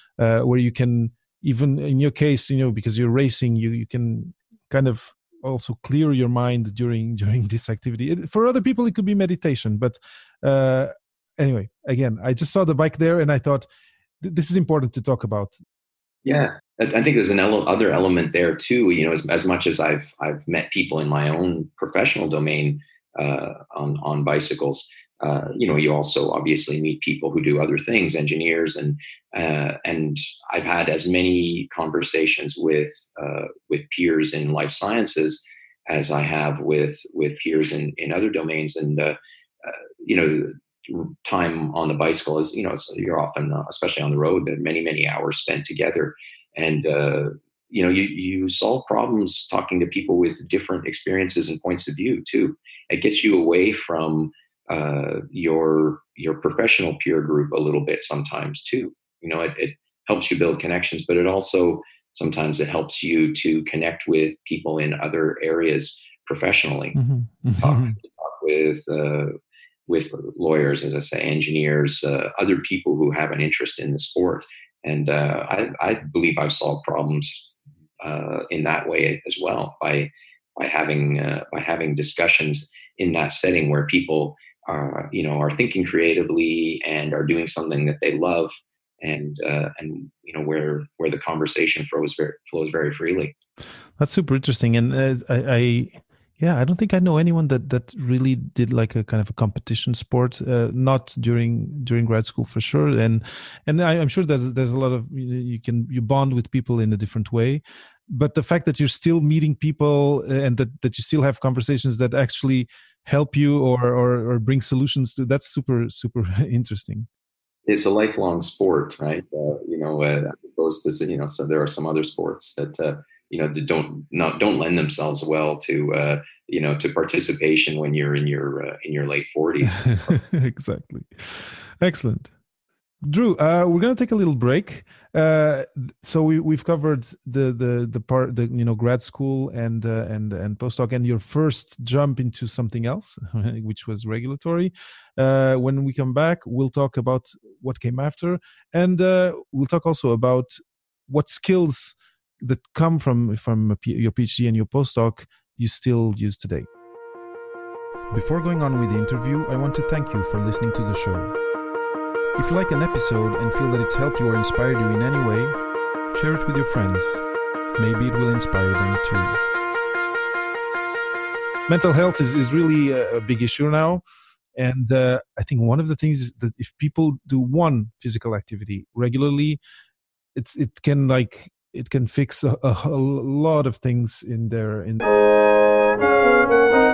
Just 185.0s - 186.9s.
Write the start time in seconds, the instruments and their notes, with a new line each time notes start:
185.00 tuba G#3, trombone D#4, horn C5, trumpet G#5
185.98 trombone C#4, tuba C#4, horn G#4, trumpet F5
186.23 tuba B3
186.47 tuba A#3, horn A#4, trumpet F#5
186.71 tuba C4, trombone D#4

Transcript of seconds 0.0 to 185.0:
uh, where you can even in your case you know because you're racing you you can kind of also clear your mind during during this activity. It, for other people it could be meditation but uh, anyway again i just saw the bike there and i thought this is important to talk about yeah i think there's an ele- other element there too you know as, as much as i've i've met people in my own professional domain uh, on on bicycles. Uh, you know, you also obviously meet people who do other things, engineers, and uh, and I've had as many conversations with uh, with peers in life sciences as I have with with peers in in other domains, and uh, uh, you know. Time on the bicycle is, you know, you're often, especially on the road, many, many hours spent together. And you know you, you solve problems talking to people with different experiences and points of view too it gets you away from uh, your your professional peer group a little bit sometimes too you know it, it helps you build connections but it also sometimes it helps you to connect with people in other areas professionally mm-hmm. talk, mm-hmm. talk, with uh, with lawyers as i say engineers uh, other people who have an interest in the sport and uh, I, I, believe I've solved problems uh, in that way as well by by having uh, by having discussions in that setting where people are you know are thinking creatively and are doing something that they love and uh, and you know where where the conversation flows very flows very freely. That's super interesting, and uh, I, I yeah, I don't think I know anyone that that really did like a kind of a competition sport. Uh, not during during grad school for sure, and and I, am sure there's there's a lot of you can you bond with people in a different way. But the fact that you're still meeting people uh, and that that you still have conversations that actually help you or or, or bring solutions to that's super super interesting. It's a lifelong sport, right? Uh, you know, uh, opposed to you know, so there are some other sports that uh, you know don't not don't lend themselves well to uh, you know to participation when you're in your uh, in your late 40s exactly. Excellent. Drew uh, we're going to take a little break. Uh, so we, we've covered the the the part the you know grad school and uh, and and postdoc and your first jump into something else which was regulatory. Uh, when we come back we'll talk about what came after and we'll talk also about what skills that come from from your PhD and your postdoc you still use today. Before going on with the interview, I want to thank you for listening to the show. If you like an episode and feel that it's helped you or inspired you in any way, share it with your friends. Maybe it will inspire them too. Mental health is, is really a, a big issue now. And uh, I think one of the things is that if people do one physical activity regularly, it's it can like it can fix a, a, lot of things in their in